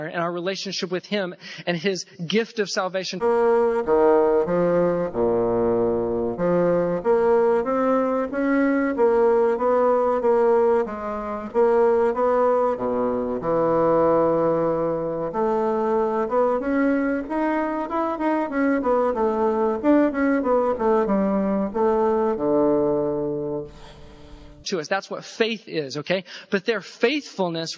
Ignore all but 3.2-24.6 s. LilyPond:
\new Staff \with { instrumentName = "bassoon" } { \time 4/4 \tempo 4 = 94 ais4 dis4 f4 ais,4~ | ais,4 f4 ais4 c'4 | cis'4 ais4 b4 ais4 | gis4 ais4 b4 b,4 |
e2. a4~ | a8 b8 cis'4 dis'4 e'8 dis'8 | cis'8 b8 a4 d'8 cis'8 b8 a8 | g4 a4 d2 | }